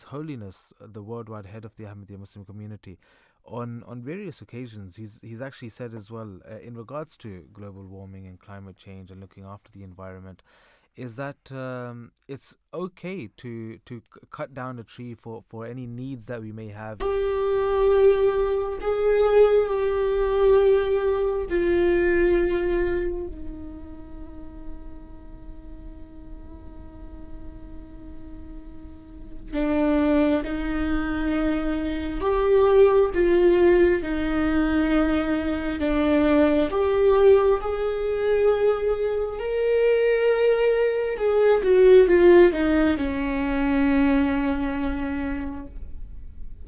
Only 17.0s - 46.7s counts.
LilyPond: \new Staff \with { instrumentName = "viola" } { \time 4/4 \tempo 4 = 67 g'2 gis'4 g'4~ | g'4 f'2 dis'4~ | dis'1~ | dis'2 d'4 dis'4~ |
dis'4 g'4 f'4 dis'4~ | dis'4 d'4 g'4 gis'4~ | gis'4 ais'2 gis'8 fis'8 | f'8 dis'8 cis'2. | }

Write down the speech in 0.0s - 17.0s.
Holiness, the worldwide head of the Ahmadiyya Muslim community, on on various occasions, he's he's actually said as well uh, in regards to global warming and climate change and looking after the environment, is that um, it's okay to to cut down a tree for, for any needs that we may have.